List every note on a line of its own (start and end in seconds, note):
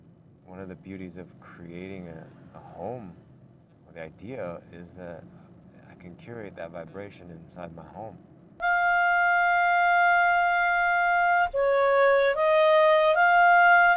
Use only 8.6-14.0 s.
8.60 11.48 F5
11.53 12.35 C#5
12.35 13.15 D#5
13.15 13.96 F5